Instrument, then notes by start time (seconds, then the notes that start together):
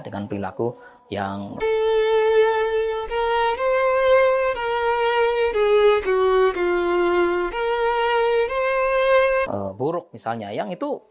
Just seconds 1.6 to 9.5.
violin
1.60 A4
3.09 A#4
3.57 C5
4.55 A#4
5.53 G#4
6.05 F#4
6.54 F4
7.51 A#4
8.48 C5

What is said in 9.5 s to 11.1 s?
uh, buruk misalnya yang itu